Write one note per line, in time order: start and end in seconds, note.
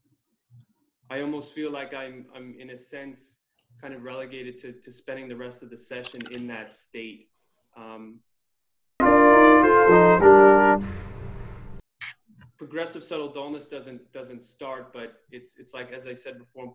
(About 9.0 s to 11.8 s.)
9.00 9.32 D4
9.00 9.87 F4
9.00 9.62 A#4
9.00 9.62 D5
9.32 9.61 D#4
9.62 9.87 F4
9.62 10.20 A4
9.62 10.20 C5
9.87 10.16 F3
9.87 10.19 D#4
10.20 10.78 G3
10.20 10.80 D4
10.20 10.79 G4
10.20 10.79 A#4